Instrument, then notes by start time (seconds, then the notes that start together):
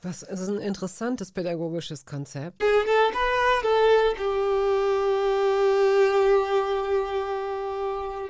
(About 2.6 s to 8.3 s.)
violin
2.60 G#4
2.86 A4
3.13 B4
3.63 A4
4.18 G4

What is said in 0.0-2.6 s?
Was ist ein interessantes pädagogisches Konzept.